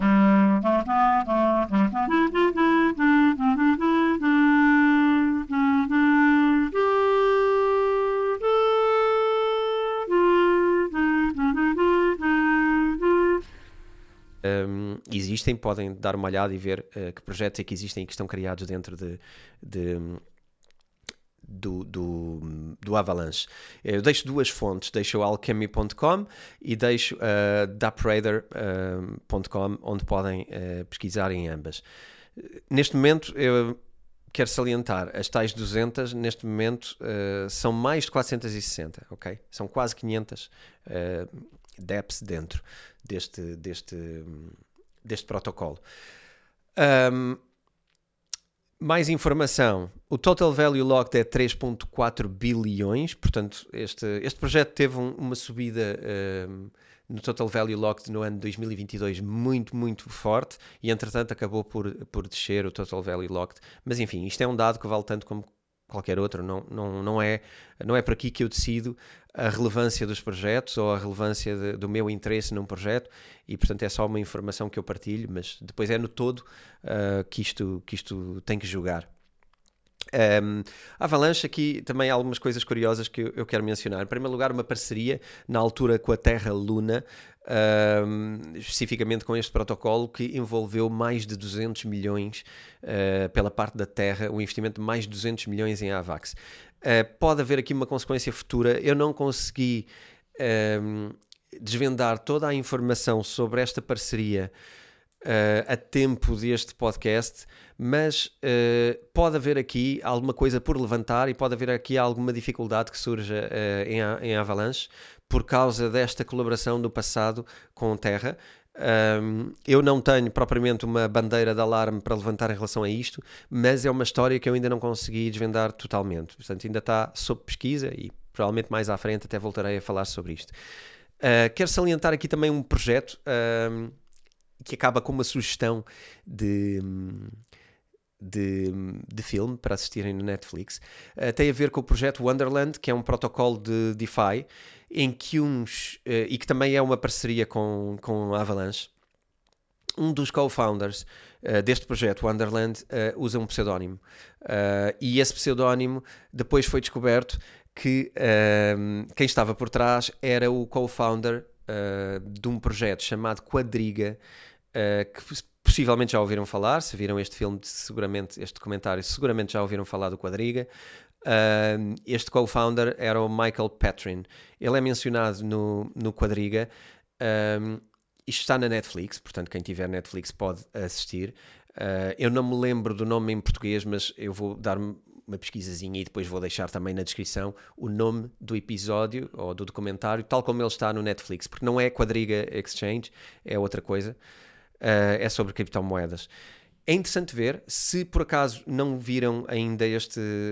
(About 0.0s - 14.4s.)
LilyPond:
\new Staff \with { instrumentName = "clarinet" } { \time 4/4 \tempo 4 = 143 g4. a8 b4 a4 | g8 b8 e'8 f'8 e'4 d'4 | c'8 d'8 e'4 d'2~ | d'4 cis'4 d'2 |
g'1 | a'1 | f'2 dis'4 cis'8 dis'8 | f'4 dis'2 f'4 | }